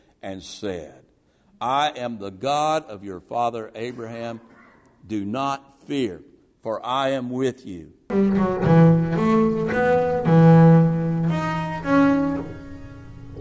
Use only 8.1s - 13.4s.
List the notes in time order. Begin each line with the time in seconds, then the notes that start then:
8.10 G3
8.37 F#3
8.64 E3
9.16 A3
9.72 B3
10.25 E3
11.29 D#4
11.83 C#4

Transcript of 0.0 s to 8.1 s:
and said, I am the God of your father Abraham. Do not fear, for I am with you.